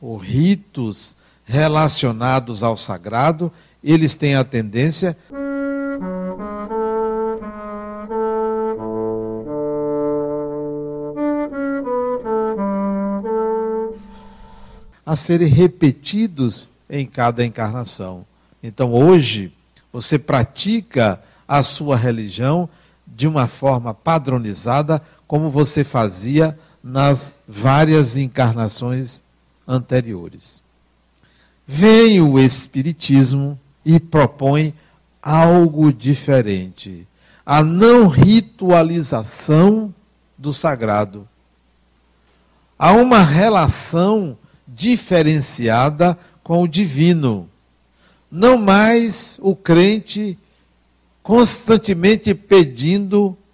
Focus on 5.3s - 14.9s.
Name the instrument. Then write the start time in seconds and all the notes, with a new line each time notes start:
bassoon
5.30 C#4
5.99 F#3
6.37 G#3
6.67 A3
7.40 G#3
8.08 A3
8.75 A2
9.43 D3
11.14 D4
11.50 C#4
11.83 B3
12.23 A3
12.55 G3
13.22 A3